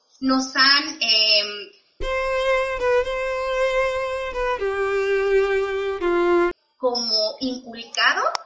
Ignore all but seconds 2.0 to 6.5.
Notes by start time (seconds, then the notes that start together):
2.02 C5
2.79 B4
3.04 C5
4.33 B4
4.59 G4
6.01 F4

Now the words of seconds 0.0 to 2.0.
nos han eh,